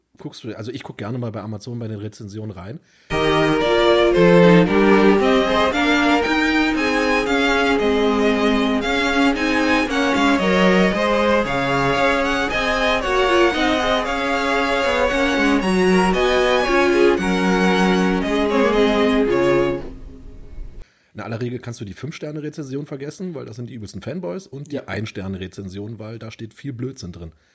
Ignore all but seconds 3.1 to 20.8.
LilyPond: <<
  \new Staff \with { instrumentName = "violin" } { \time 4/4 \tempo 4 = 115 dis''4 d''4 c''4 ais'4 | dis''4 f''4 g''4 gis''4 | f''4 dis''2 f''4 | gis''4 fis''8 f''8 dis''2 |
f''4. fis''8 gis''4 fis''4~ | fis''4 f''2 fis''4 | ais''4 gis''2 fis''4~ | fis''4 dis''8 cis''8 dis''4 cis''4 | }
  \new Staff \with { instrumentName = "violin" } { \time 4/4 ais'2 a'4 g'4~ | g'8 c''8 ais'2 gis'4~ | gis'1~ | gis'4 cis''2 c''4 |
cis''2 dis''4 cis''4 | dis''4 cis''2.~ | cis''8 ais'8 dis''4 cis''8 gis'8 ais'4~ | ais'4 gis'2. | }
  \new Staff \with { instrumentName = "viola" } { \time 4/4 g'4 f'4. dis'8 d'4 | c'8 gis'8 d'4 dis'2 | cis'4 c'2 cis'4 | dis'4 cis'4 ais'4 gis'4~ |
gis'2. fis'8 f'8 | dis'8 gis'2~ gis'8 cis'4 | fis'2 f'4 cis'4~ | cis'4. c'16 ais16 c'4 f'4 | }
  \new Staff \with { instrumentName = "cello" } { \time 4/4 dis4 ais4 f4 g4 | c'4 ais4 dis'4 c'4 | cis'4 gis2 cis'4 | c'4 ais8 gis8 fis4 gis4 |
cis4 cis'4 c'4 ais4 | c'4 cis'4. b8 ais8 gis8 | fis4 b4 cis'4 fis4~ | fis4 gis2 cis4 | }
>>